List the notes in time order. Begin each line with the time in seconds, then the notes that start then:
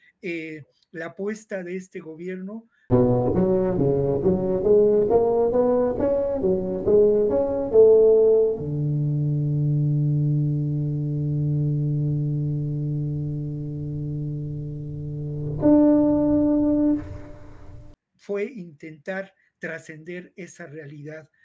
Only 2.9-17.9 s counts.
2.90 B2
3.34 F#3
3.77 C#3
4.23 F#3
4.63 G#3
5.10 A#3
5.52 B3
5.98 C#4
6.41 F#3
6.86 G#3
7.29 C#4
7.71 A3
8.58 D3
15.62 D4